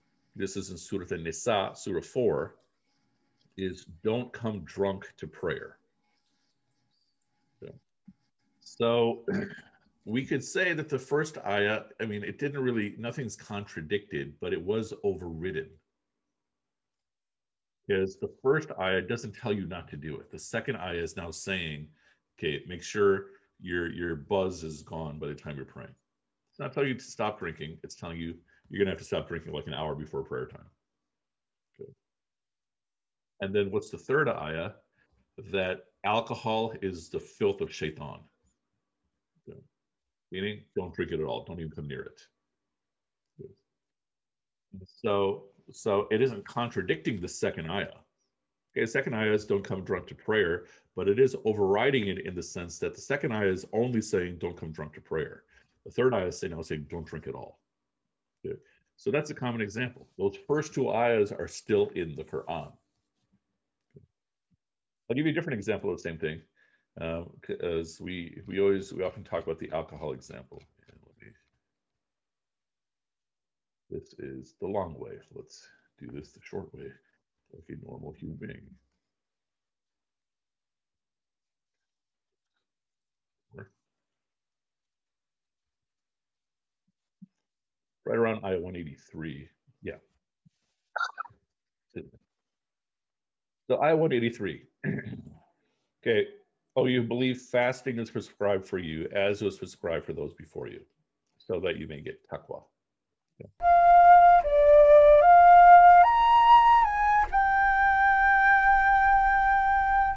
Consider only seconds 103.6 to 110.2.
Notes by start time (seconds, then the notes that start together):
103.60 F5
104.43 D5
105.21 F5
106.03 A#5
106.84 G#5
107.31 G5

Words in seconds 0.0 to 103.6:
this is in Surah An-Nisa, Surah 4, is don't come drunk to prayer. So we could say that the first ayah, I mean, it didn't really, nothing's contradicted, but it was overridden. Because the first ayah doesn't tell you not to do it. The second ayah is now saying, okay, make sure your your buzz is gone by the time you're praying. It's not telling you to stop drinking. It's telling you you're gonna have to stop drinking like an hour before prayer time. Okay. And then what's the third ayah? That alcohol is the filth of shaitan. Meaning, don't drink it at all. Don't even come near it. So, so it isn't contradicting the second ayah. Okay, second ayah is don't come drunk to prayer, but it is overriding it in the sense that the second ayah is only saying don't come drunk to prayer. The third ayah is saying, now saying don't drink at all. Okay. So that's a common example. Those first two ayahs are still in the Quran. I'll give you a different example of the same thing. Um, as we we always we often talk about the alcohol example. And let me- This is the long way. Let's do this the short way, like a normal human being. Right around ayah 183. Yeah. So ayah 183. okay. Oh, you believe fasting is prescribed for you as was prescribed for those before you, so that you may get taqwa.